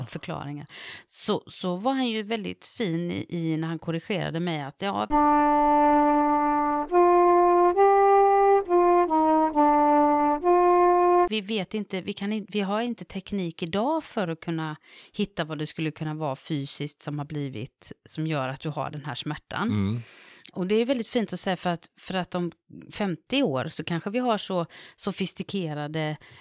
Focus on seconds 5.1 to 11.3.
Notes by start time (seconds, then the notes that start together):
5.10 D4
6.89 F4
7.73 G4
8.65 F4
9.06 D#4
9.51 D4
10.39 F4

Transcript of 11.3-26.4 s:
vi vet inte, vi, kan, vi har inte teknik idag för att kunna hitta vad det skulle kunna vara fysiskt som har blivit, som gör att du har den här smärtan. Mm. Och det är väldigt fint att säga för att, för att om 50 år så kanske vi har så sofistikerade